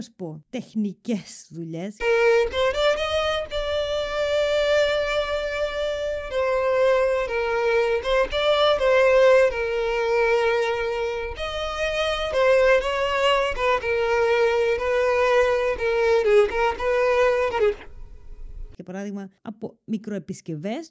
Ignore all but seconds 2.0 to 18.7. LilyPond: \new Staff \with { instrumentName = "violin" } { \time 4/4 \tempo 4 = 122 ais'4 c''8 d''8 dis''4 d''4~ | d''1~ | d''8. c''2 ais'4~ ais'16~ | ais'16 c''8 d''4 c''4. ais'8.~ |
ais'2. dis''4~ | dis''4 c''4 cis''4. b'8 | ais'2 b'2 | ais'4 gis'8 ais'8 b'4. ais'16 gis'16 | }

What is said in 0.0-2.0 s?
σου πω, τεχνικές δουλειές,